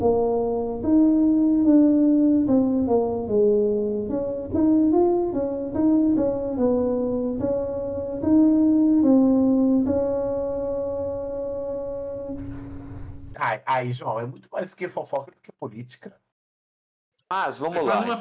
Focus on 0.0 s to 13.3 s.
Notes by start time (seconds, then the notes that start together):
0.00 A#3
0.83 D#4
1.64 D4
2.47 C4
2.87 A#3
3.27 G#3
4.09 C#4
4.54 D#4
4.91 F4
5.32 C#4
5.74 D#4
6.16 C#4
6.57 B3
7.39 C#4
8.22 D#4
9.03 C4
9.86 C#4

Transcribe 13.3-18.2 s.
Ai, ai, João, é muito mais que fofoca do que política. Mas vamos é lá. Quase uma então.